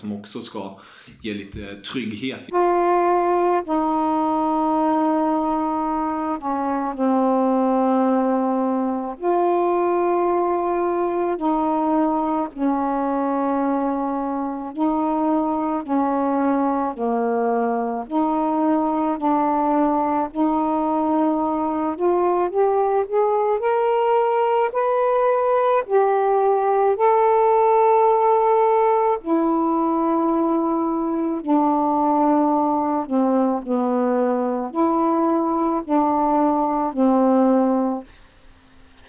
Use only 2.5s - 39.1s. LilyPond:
\new Staff \with { instrumentName = "saxophone" } { \time 4/4 \tempo 4 = 54 f'4 dis'2~ dis'8 cis'8 | c'2 f'2 | dis'4 cis'2 dis'4 | cis'4 ais4 dis'4 d'4 |
dis'4. f'8 g'8 gis'8 ais'4 | b'4 g'4 a'2 | e'2 d'4. c'8 | b4 e'4 d'4 c'4 | }